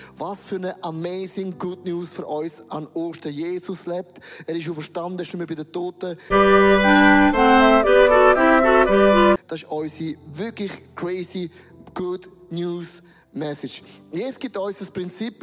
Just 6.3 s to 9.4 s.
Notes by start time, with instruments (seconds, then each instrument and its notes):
6.30 bassoon G3, clarinet G4, oboe B4, flute D5
6.82 clarinet D4, flute G5
7.31 bassoon A3, clarinet C4, oboe C5, flute F#5
7.60 flute E5
7.83 bassoon B3, clarinet G4, oboe B4, flute D5
8.09 clarinet F#4, oboe A4
8.34 bassoon C4, clarinet E4, oboe G4, flute E5
8.62 clarinet F#4, oboe A4
8.84 bassoon G3, clarinet G4, oboe B4, flute D5
9.12 clarinet F4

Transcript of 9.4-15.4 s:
Das ist unsere wirklich crazy Good News Message. Jesus gibt uns das Prinzip